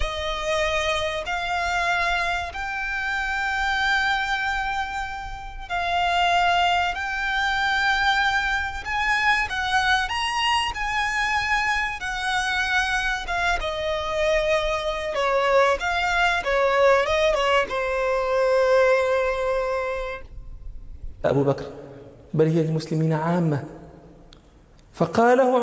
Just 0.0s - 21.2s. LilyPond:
\new Staff \with { instrumentName = "violin" } { \time 4/4 \tempo 4 = 95 dis''2 f''2 | g''1~ | g''4 f''2 g''4~ | g''2 gis''4 fis''4 |
ais''4 gis''2 fis''4~ | fis''4 f''8 dis''2~ dis''8 | cis''4 f''4 cis''4 dis''8 cis''8 | c''1 | }